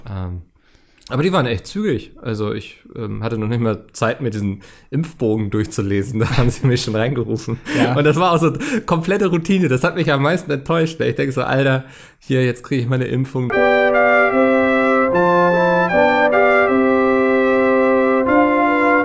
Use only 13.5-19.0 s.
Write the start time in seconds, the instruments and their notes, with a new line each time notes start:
13.50 tuba B3, trombone G4, horn D5, trumpet G5
13.93 trumpet F5
14.30 tuba C4, horn C5, trumpet E5
15.12 tuba F3, trombone F4, trumpet A5
15.53 trombone E4
15.88 tuba B3, trombone D4, horn D5, trumpet G5
16.31 trombone G4, trumpet F5
16.67 tuba C4, horn C5, trumpet E5
18.25 tuba D4, trombone F4, trumpet F5
18.67 horn B4